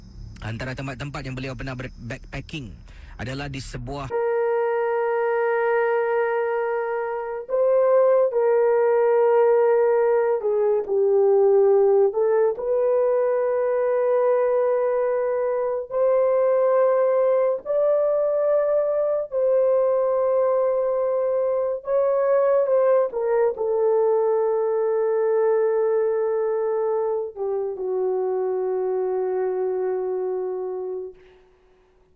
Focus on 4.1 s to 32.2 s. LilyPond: \new Staff \with { instrumentName = "horn" } { \time 4/4 \tempo 4 = 71 ais'1 | c''4 ais'2~ ais'8 gis'8 | g'4. a'8 b'2~ | b'2 c''2 |
d''2 c''2~ | c''4 cis''4 c''8 ais'8 a'4~ | a'2.~ a'8 g'8 | fis'1 | }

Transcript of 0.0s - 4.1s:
Antara tempat-tempat yang beliau pernah backpacking adalah di sebuah